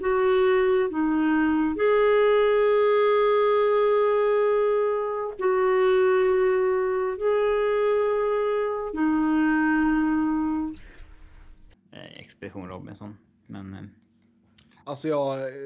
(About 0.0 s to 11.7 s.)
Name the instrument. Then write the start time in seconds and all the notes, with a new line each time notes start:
clarinet
0.00 F#4
0.90 D#4
1.75 G#4
5.39 F#4
7.17 G#4
8.93 D#4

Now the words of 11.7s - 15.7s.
eh, Expedition Robinson. Men. Eh. Alltså jag,